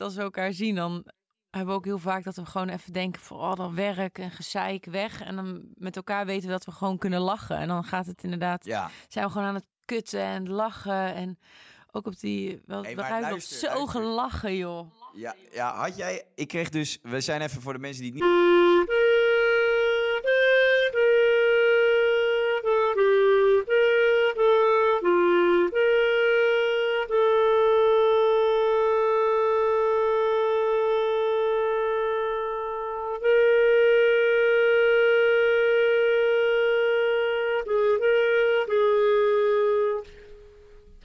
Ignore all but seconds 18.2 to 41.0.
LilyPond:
\new Staff \with { instrumentName = "clarinet" } { \time 4/4 \tempo 4 = 88 f'4 ais'2 c''4 | ais'2~ ais'8 a'8 g'4 | ais'4 a'4 f'4 ais'4~ | ais'4 a'2.~ |
a'1~ | a'2 ais'2~ | ais'1~ | ais'8 gis'8 ais'4 gis'2 | }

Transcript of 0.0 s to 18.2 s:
Als we elkaar zien, dan hebben we ook heel vaak dat we gewoon even denken van oh, dat werk en gezeik weg. En dan met elkaar weten we dat we gewoon kunnen lachen. En dan gaat het inderdaad, ja. zijn we gewoon aan het kutten en lachen. En ook op die, wel, hey, we nog zo gelachen, joh. Ja, ja, had jij, ik kreeg dus, we zijn even voor de mensen die het